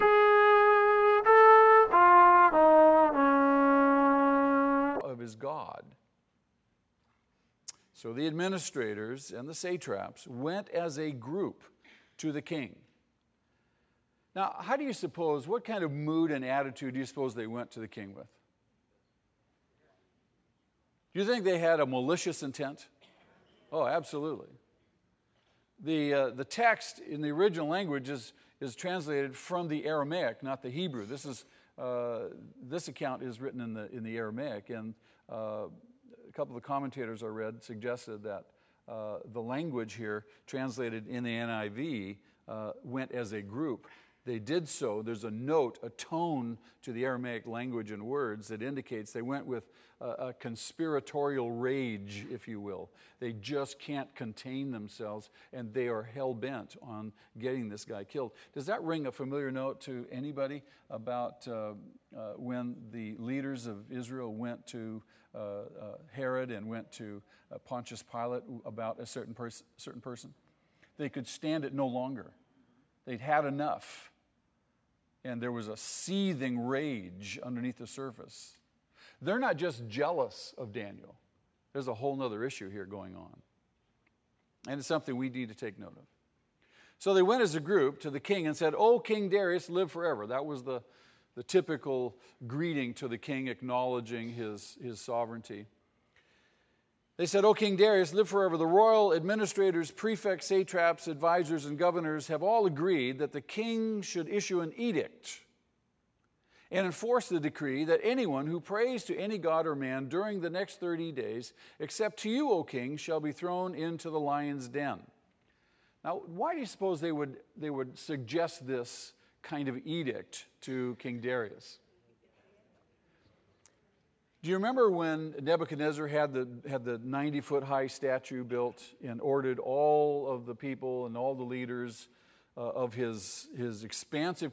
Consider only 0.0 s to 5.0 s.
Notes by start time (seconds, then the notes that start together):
0.00 G#4
1.24 A4
1.91 F4
2.52 D#4
3.12 C#4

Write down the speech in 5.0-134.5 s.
of his God. So the administrators and the satraps went as a group to the king. Now, how do you suppose, what kind of mood and attitude do you suppose they went to the king with? Do you think they had a malicious intent? Oh, absolutely. The, uh, the text in the original language is, is translated from the Aramaic, not the Hebrew. This, is, uh, this account is written in the, in the Aramaic, and uh, a couple of the commentators I read suggested that uh, the language here, translated in the NIV, uh, went as a group. They did so. There's a note, a tone to the Aramaic language and words that indicates they went with a, a, conspiratorial rage, if you will. They just can't contain themselves, and they are hell bent on getting this guy killed. Does that ring a familiar note to anybody about uh, uh, when the leaders of Israel went to uh, uh Herod and went to uh, Pontius Pilate about a certain, pers- certain person? They could stand it no longer. They'd had enough and there was a seething rage underneath the surface. They're not just jealous of Daniel, there's a whole other issue here going on. And it's something we need to take note of. So they went as a group to the king and said, Oh, King Darius, live forever. That was the, the typical greeting to the king, acknowledging his, his sovereignty. They said, O King Darius, live forever. The royal administrators, prefects, satraps, advisors, and governors have all agreed that the king should issue an edict and enforce the decree that anyone who prays to any god or man during the next 30 days, except to you, O king, shall be thrown into the lion's den. Now, why do you suppose they would, they would suggest this kind of edict to King Darius? Do you remember when Nebuchadnezzar had the, had the 90 foot high statue built and ordered all of the people and all the leaders uh, of his, his expansive